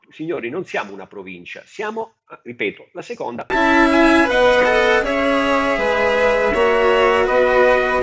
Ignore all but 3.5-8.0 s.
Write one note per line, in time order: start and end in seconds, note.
3.50 4.28 C#4
3.50 4.24 E4
3.50 4.28 E5
3.50 3.88 A5
3.91 4.28 G#5
4.24 5.01 B3
4.24 4.61 B4
4.24 5.04 D#5
4.24 5.04 F#5
4.65 5.02 A4
5.01 5.76 C#4
5.01 6.52 G#4
5.01 5.78 C#5
5.01 7.27 E5
5.77 6.52 G#3
5.77 6.53 B4
6.53 7.28 A#3
6.53 8.02 F#4
6.53 7.25 C#5
7.25 8.02 B3
7.25 8.00 B4
7.25 8.02 D#5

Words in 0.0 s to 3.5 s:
signori, non siamo una provincia, siamo, ripeto, la seconda